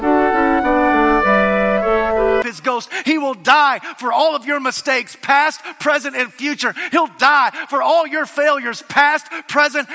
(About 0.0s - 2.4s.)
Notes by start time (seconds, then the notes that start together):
0.00 D4 F#4 A4 F#5
0.32 C#4 E4
0.62 B3 D4 D5
0.91 A3
1.21 G3 B4 E5
1.81 A3 A4 C#5
2.16 G4 B4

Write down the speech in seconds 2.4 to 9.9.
his ghost. He will die for all of your mistakes, past, present, and future. He'll die for all your failures, past, present,